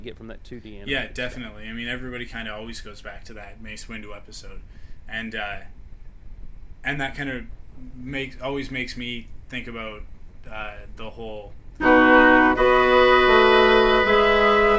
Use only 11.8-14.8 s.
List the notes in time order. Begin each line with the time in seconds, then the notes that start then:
11.80 B2 D#4 F#4 B4
12.54 B3 F#4 B4 D#5
13.27 A3
14.05 G#3 G#4 E5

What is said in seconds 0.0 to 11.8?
get from that 2D animation. Yeah, definitely. I mean, everybody kind of always goes back to that Mace Windu episode, and uh, and that kind of makes always makes me think about uh, the whole